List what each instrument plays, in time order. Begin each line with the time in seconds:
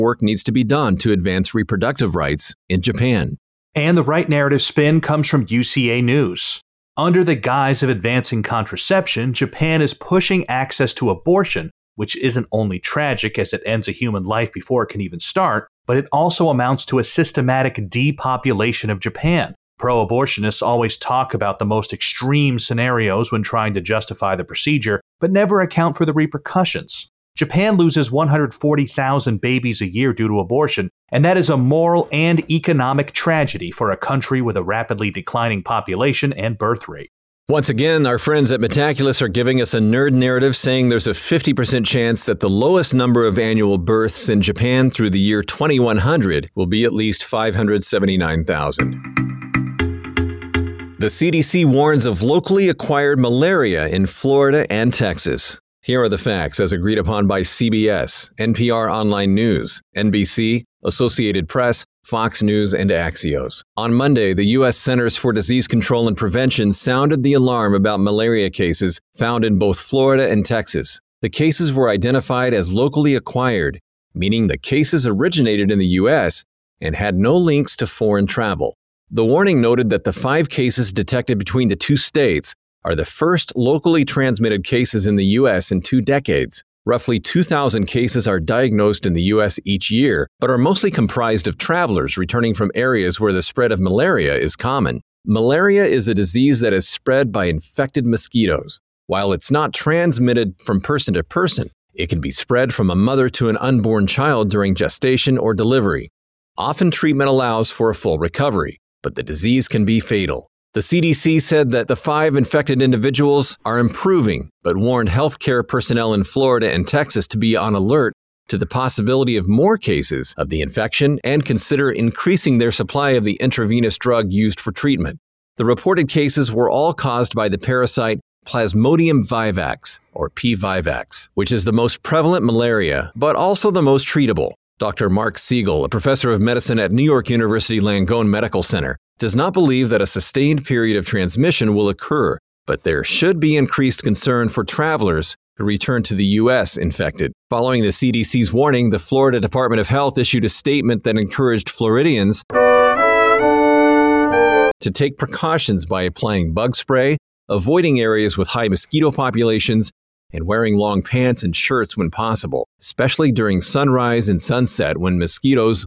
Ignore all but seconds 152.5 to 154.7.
152.50 tuba B3, trombone F#4, horn B4, trumpet D5
152.95 tuba C#4, trombone E4, horn A4, trumpet E5
153.39 trombone D4, tuba D4, trumpet F#5
154.30 tuba A#3, horn A#4, trumpet G5
154.49 tuba A3, horn C5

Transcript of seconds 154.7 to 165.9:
to take precautions by applying bug spray, avoiding areas with high mosquito populations, and wearing long pants and shirts when possible, especially during sunrise and sunset when mosquitoes